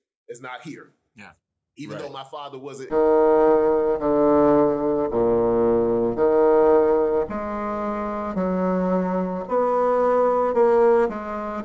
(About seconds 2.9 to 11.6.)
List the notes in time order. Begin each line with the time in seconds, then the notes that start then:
2.90 D#3
3.99 D3
5.11 A#2
6.15 D#3
7.29 G#3
8.34 F#3
9.48 B3
10.54 A#3
11.08 G#3